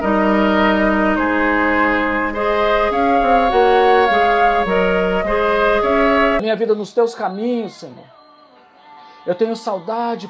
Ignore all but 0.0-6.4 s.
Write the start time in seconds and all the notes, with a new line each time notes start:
0.00 G3 D#4 A#4 D#5
1.15 G#3 G#4 C5
2.33 G#4 C5 D#5
2.90 C#4 C#5 F5
3.22 C4
3.48 A#3 F#4 F#5
4.06 G#3 G#4 F5
4.65 F#3 A#4 D#5
5.23 G#3 G#4 C5
5.82 C#4 C#5 E5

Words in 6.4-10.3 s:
minha vida nos Teus caminhos, Senhor. Eu tenho saudade,